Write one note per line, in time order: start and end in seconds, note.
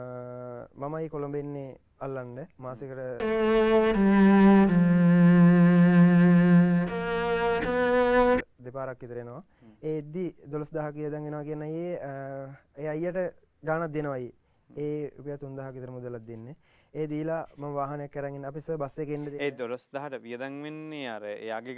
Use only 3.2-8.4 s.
3.20 3.94 A3
3.94 4.67 G3
4.67 6.87 F3
6.87 7.61 A#3
7.64 8.38 B3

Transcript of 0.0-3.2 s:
මමයි කොළඹෙන්නේ අල්ලන්න. මාසකට